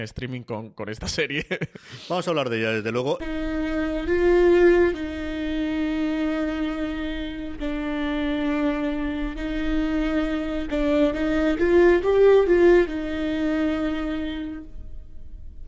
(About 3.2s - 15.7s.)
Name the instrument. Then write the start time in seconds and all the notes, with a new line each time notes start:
viola
3.20 D#4
4.07 F4
4.93 D#4
7.59 D4
9.36 D#4
10.70 D4
11.13 D#4
11.58 F4
12.02 G4
12.46 F4
12.87 D#4